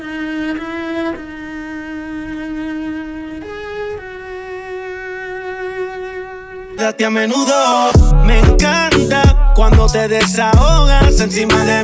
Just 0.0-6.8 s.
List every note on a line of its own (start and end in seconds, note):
0.00 0.57 D#4
0.57 1.14 E4
1.16 3.42 D#4
3.42 3.98 G#4
3.98 6.78 F#4